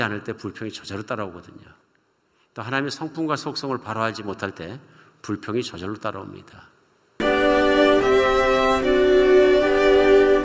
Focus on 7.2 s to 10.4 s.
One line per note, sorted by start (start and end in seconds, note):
7.20 8.01 B3
7.20 8.01 D4
7.20 8.82 G4
7.20 8.01 D5
8.01 8.82 C4
8.01 9.63 C4
8.01 8.82 E5
8.82 10.44 D4
8.82 9.60 F#4
8.82 10.44 D5
9.60 10.44 B3
9.60 10.41 G4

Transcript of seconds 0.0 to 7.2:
않을 때 불평이 저절로 따라오거든요. 또 하나님의 성품과 속성을 바로 알지 못할 때 불평이 저절로 따라옵니다.